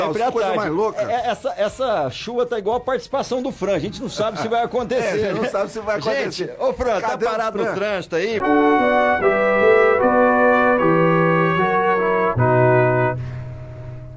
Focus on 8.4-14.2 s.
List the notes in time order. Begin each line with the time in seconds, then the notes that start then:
8.40 D4 F#4 A4 F#5
8.78 B3 D5
9.20 G3 G4 B4 E5
9.60 A3
9.98 B3 F#4 D5
10.78 E3 G4 C#5
11.56 F#3 F#4 A#4
11.97 E4
12.35 B2 D#4 F#4 B4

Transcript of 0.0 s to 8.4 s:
Sempre Que à coisa tarde. mais louca. É, essa, essa chuva tá igual a participação do Fran. A gente não sabe se vai acontecer. É, a gente não né? sabe se vai acontecer. Gente, ô Fran, Cadê tá parado Fran? no trânsito aí?